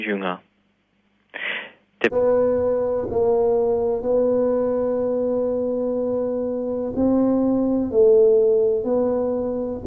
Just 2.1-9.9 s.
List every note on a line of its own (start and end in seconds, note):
2.11 3.08 B3
3.10 4.02 A#3
4.02 6.92 B3
6.95 7.91 C4
7.91 8.84 A3
8.84 9.81 B3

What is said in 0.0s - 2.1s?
Jünger. Der